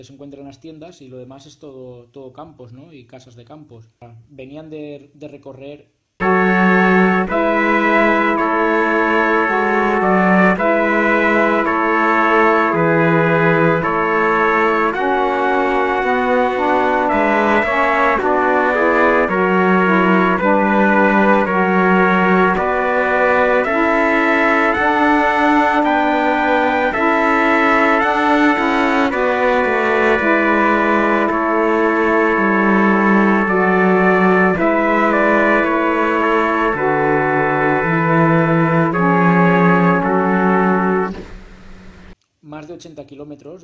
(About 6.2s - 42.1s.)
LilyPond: <<
  \new Staff \with { instrumentName = "trumpet" } { \time 4/4 \tempo 4 = 55 cis''4 e''4 cis''4. d''8 | e''4 cis''4 b'4 cis''4 | fis''2 e''4 d''4 | cis''4 b'4 cis''4 d''4 |
e''4 fis''4 g''4 e''4 | fis''4 d''2 cis''4~ | cis''4 d''4 e''8 d''8 cis''4 | b'2 cis''4 a'4 | }
  \new Staff \with { instrumentName = "trumpet" } { \time 4/4 a'4 b'4 a'2 | b'4 a'4 gis'4 a'4 | fis'2 b'8 cis''8 fis'8 gis'8 | ais'4 b'4 ais'4 b'4 |
a'2 b'4 a'4~ | a'4 b'2 a'4~ | a'2 b'4. a'8~ | a'2 gis'4 fis'4 | }
  \new Staff \with { instrumentName = "saxophone" } { \time 4/4 fis'4 e'2 fis'4 | e'1 | cis'4 b8 d'4 cis'8 d'8 e'8 | fis'8 e'8 d'4 fis'2 |
e'4 d'2 e'4 | d'8 e'8 fis'4 e'2~ | e'4 fis'4 e'2 | fis'4 e'4 cis'2 | }
  \new Staff \with { instrumentName = "cello" } { \time 4/4 fis4 gis4 a4 gis8 fis8 | gis4 a4 e4 a4 | ais4 b4 gis8 ais8 b4 | fis4 g4 fis4 b4 |
cis'4 d'4 b4 cis'4 | d'8 cis'8 b8 a8 gis4 a4 | g4 fis4 gis4 a4 | d4 e4 f4 fis4 | }
>>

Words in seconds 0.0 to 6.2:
se encuentran las tiendas y lo demás es todo, campos ¿no? y casas de campos. Venían de, recorrer